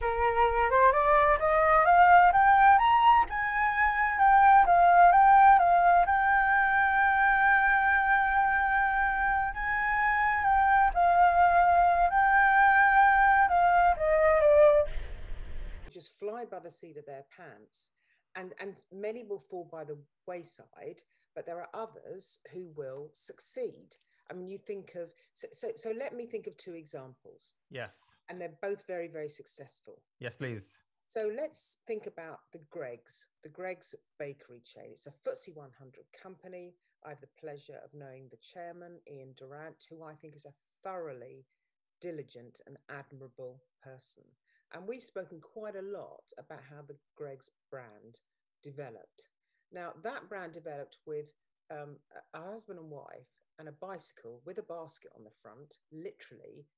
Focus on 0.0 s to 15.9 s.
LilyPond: \new Staff \with { instrumentName = "flute" } { \time 4/4 \tempo 4 = 129 ais'4. c''8 d''4 dis''4 | f''4 g''4 ais''4 gis''4~ | gis''4 g''4 f''4 g''4 | f''4 g''2.~ |
g''1~ | g''8 gis''2 g''4 f''8~ | f''2 g''2~ | g''4 f''4 dis''4 d''4 | }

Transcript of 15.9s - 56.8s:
just fly by the seat of their pants, and and many will fall by the wayside, but there are others who will succeed. I mean, you think of so so, so let me think of two examples. Yes, and they're both very very successful. Yes, please. So let's think about the Greggs, the Greggs bakery chain. It's a FTSE 100 company. I have the pleasure of knowing the chairman, Ian Durant, who I think is a thoroughly diligent and admirable person. And we've spoken quite a lot about how the Greggs brand developed. Now, that brand developed with um, a husband and wife and a bicycle with a basket on the front, literally